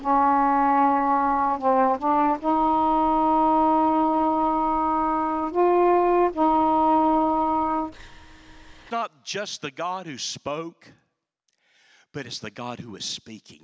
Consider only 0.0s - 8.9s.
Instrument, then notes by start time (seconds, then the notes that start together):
saxophone
0.00 C#4
1.58 C4
1.98 D4
2.39 D#4
5.51 F4
6.32 D#4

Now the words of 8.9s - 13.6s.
not just the God who spoke, but it's the God who is speaking.